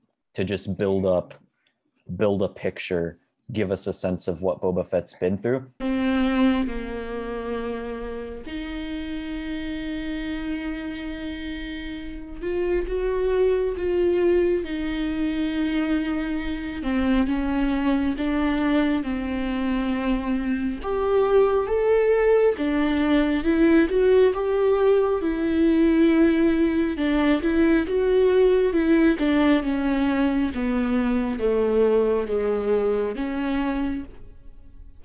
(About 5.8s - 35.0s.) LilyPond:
\new Staff \with { instrumentName = "viola" } { \time 4/4 \tempo 4 = 68 c'4 ais2 dis'4~ | dis'2.~ dis'8 f'8 | fis'4 f'4 dis'2~ | dis'8 c'8 cis'4 d'4 c'4~ |
c'4 g'4 a'4 d'4 | e'8 fis'8 g'4 e'2 | d'8 e'8 fis'4 e'8 d'8 cis'4 | b4 a4 gis4 cis'4 | }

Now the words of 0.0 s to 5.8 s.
to just build up build a picture, give us a sense of what Boba Fett's been through.